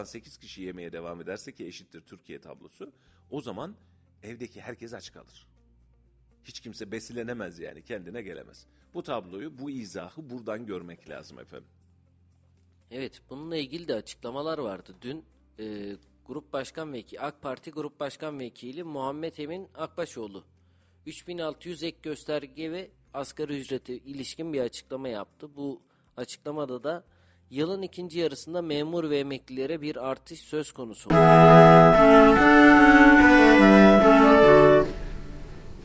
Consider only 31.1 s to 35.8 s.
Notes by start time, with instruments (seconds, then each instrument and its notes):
31.10 cello E3, clarinet B3 E5, viola G#4
31.94 cello A3, clarinet C#4, viola A4
32.34 clarinet D4 F#5, cello D4
32.76 cello C#4
33.20 cello B3, viola B4
33.37 cello A3
33.58 cello G3, clarinet E5
34.00 cello A3, clarinet C#4, viola A4
34.22 clarinet D5
34.42 cello D3, clarinet F#4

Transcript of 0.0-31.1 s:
8 kişi yemeye devam ederse ki eşittir Türkiye tablosu. O zaman evdeki herkes aç kalır. Hiç kimse besilenemez yani kendine gelemez. Bu tabloyu, bu izahı buradan görmek lazım efendim. Evet bununla ilgili de açıklamalar vardı. Dün e, Grup Başkan Vekili, AK Parti Grup Başkan Vekili Muhammed Emin Akbaşoğlu 3600 ek gösterge ve asgari ücrete ilişkin bir açıklama yaptı. Bu açıklamada da yılın ikinci yarısında memur ve emeklilere bir artış söz konusu